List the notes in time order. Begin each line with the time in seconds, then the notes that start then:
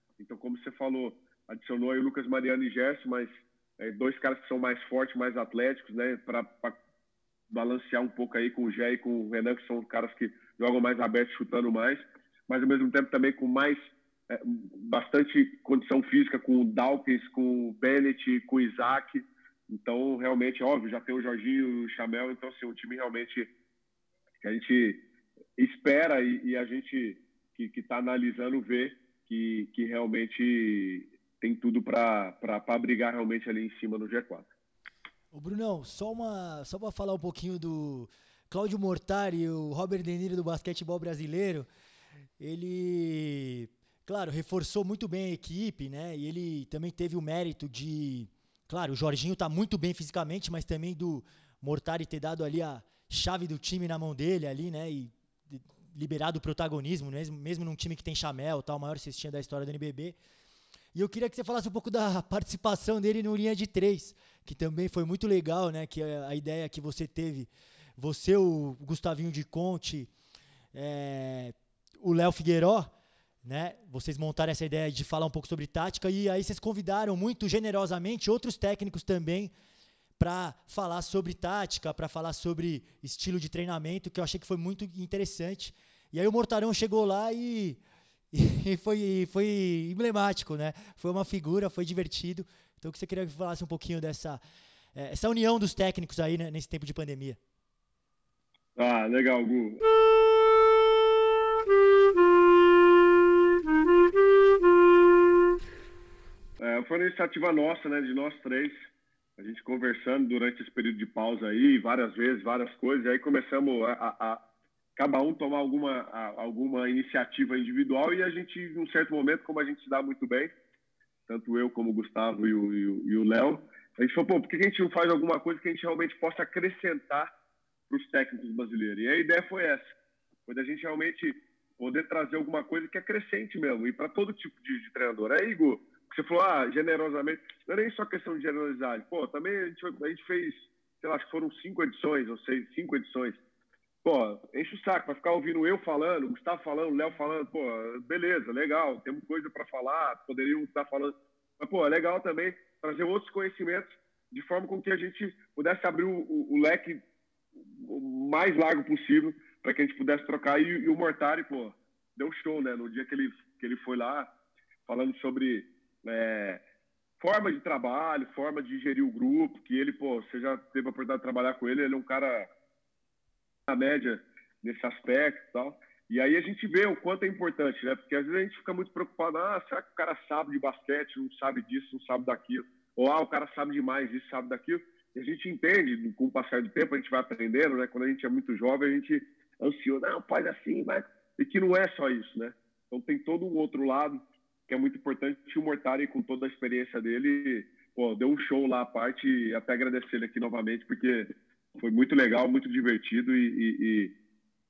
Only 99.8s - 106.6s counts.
99.80 A4
101.66 G4
102.13 F4
103.62 D#4
103.84 F4
104.12 G4
104.59 F4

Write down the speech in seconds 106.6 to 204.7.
É, foi uma iniciativa nossa, né, de nós três. A gente conversando durante esse período de pausa aí, várias vezes, várias coisas. E aí começamos a, a cada um tomar alguma, alguma iniciativa individual e a gente, em um certo momento, como a gente se dá muito bem, tanto eu como o Gustavo e o Léo, a gente falou, pô, por que a gente não faz alguma coisa que a gente realmente possa acrescentar para os técnicos brasileiros? E a ideia foi essa, foi da gente realmente poder trazer alguma coisa que acrescente mesmo, e para todo tipo de, de, treinador. Aí, Igor, você falou, ah, generosamente, não é nem só questão de generosidade, pô, também a gente, a gente fez, sei lá, acho que foram cinco edições, ou seis, cinco edições, pô, enche o saco, vai ficar ouvindo eu falando, Gustavo falando, Léo falando, pô, beleza, legal, temos coisa para falar, poderiam estar falando. Mas, pô, é legal também trazer outros conhecimentos de forma com que a gente pudesse abrir o, o, o leque o mais largo possível para que a gente pudesse trocar. E, e, o Mortari, pô, deu show, né? No dia que ele, que ele foi lá, falando sobre é, forma de trabalho, forma de gerir o grupo, que ele, pô, você já teve a oportunidade de trabalhar com ele, ele é um cara a média nesse aspecto e tal. E aí a gente vê o quanto é importante, né? Porque às vezes a gente fica muito preocupado, ah, será que o cara sabe de basquete, não sabe disso, não sabe daquilo? Ou, ah, o cara sabe demais disso, sabe daquilo. E a gente entende, com o passar do tempo, a gente vai aprendendo, né? Quando a gente é muito jovem, a gente ansiou, não, faz assim, mas... E que não é só isso, né? Então tem todo um outro lado que é muito importante. E o Mortari, com toda a experiência dele, pô, deu um show lá à parte e até agradecer ele aqui novamente, porque foi muito legal, muito divertido e,